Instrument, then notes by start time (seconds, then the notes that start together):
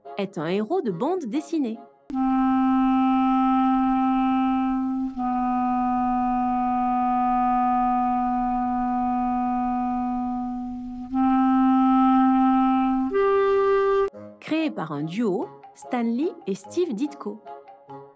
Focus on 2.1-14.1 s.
clarinet
2.10 C4
5.14 B3
11.10 C4
13.10 G4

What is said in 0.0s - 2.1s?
est un héros de bande dessinée,